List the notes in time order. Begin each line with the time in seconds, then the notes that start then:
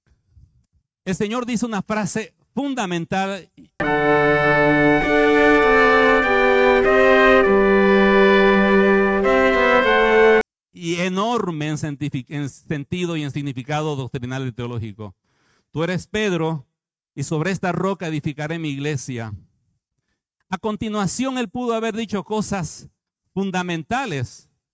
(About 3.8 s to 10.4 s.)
3.80 D3 D4 A4 F#5
5.02 D4 A4 D5
5.62 C4
6.23 B3 G4 G5
6.84 C4 C5 D#5
7.42 G3 B4 D5
9.22 C4 C5 E5
9.54 B3
9.83 A3 A4 F#5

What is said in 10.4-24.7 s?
y enorme en, sentido y en significado doctrinal y teológico. Tú eres Pedro y sobre esta roca edificaré mi iglesia. A continuación, él pudo haber dicho cosas fundamentales,